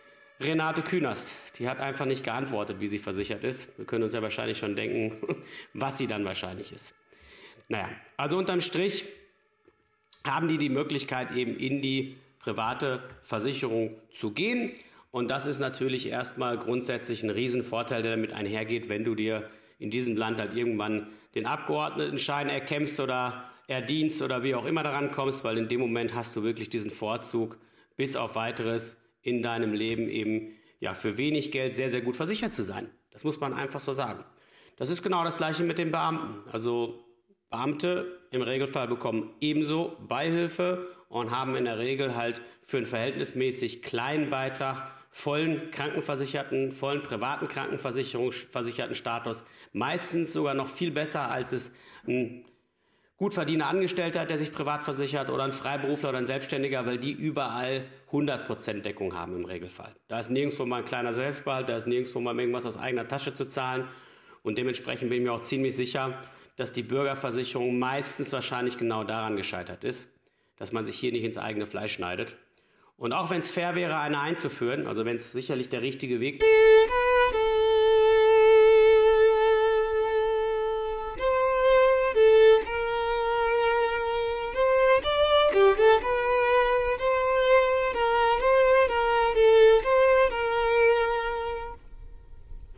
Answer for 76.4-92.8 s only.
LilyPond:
\new Staff \with { instrumentName = "violin" } { \time 4/4 \tempo 4 = 125 a'4 b'4 a'2~ | a'1~ | a'2 c''2 | a'4 ais'2.~ |
ais'4 c''4 d''4 g'8 a'8 | b'2 c''2 | ais'4 c''4 ais'4 a'4 | c''4 ais'2. | }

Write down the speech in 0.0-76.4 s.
Renate Künast. Die hat einfach nicht geantwortet, wie sie versichert ist. Wir können uns ja wahrscheinlich schon denken, was sie dann wahrscheinlich ist. Naja, also unterm Strich haben die die Möglichkeit eben in die private Versicherung zu gehen. Und das ist natürlich erstmal grundsätzlich ein Riesenvorteil, der damit einhergeht, wenn du dir in diesem Land halt irgendwann den Abgeordnetenschein erkämpfst oder erdienst oder wie auch immer daran kommst, weil in dem Moment hast du wirklich diesen Vorzug, bis auf weiteres in deinem Leben eben ja für wenig Geld sehr, sehr gut versichert zu sein. Das muss man einfach so sagen. Das ist genau das gleiche mit den Beamten. Also Beamte im Regelfall bekommen ebenso Beihilfe und haben in der Regel halt für einen verhältnismäßig kleinen Beitrag vollen krankenversicherten, vollen privaten Krankenversicherungsversicherten Status. Meistens sogar noch viel besser, als es ein gut verdiener Angestellter, der sich privat versichert oder ein Freiberufler oder ein Selbstständiger, weil die überall 100% Deckung haben im Regelfall. Da ist nirgendwo mal ein kleiner Selbstbehalt, da ist nirgendwo mal irgendwas aus eigener Tasche zu zahlen und dementsprechend bin ich mir auch ziemlich sicher, dass die Bürgerversicherung meistens wahrscheinlich genau daran gescheitert ist, dass man sich hier nicht ins eigene Fleisch schneidet und auch wenn es fair wäre, eine einzuführen, also wenn es sicherlich der richtige Weg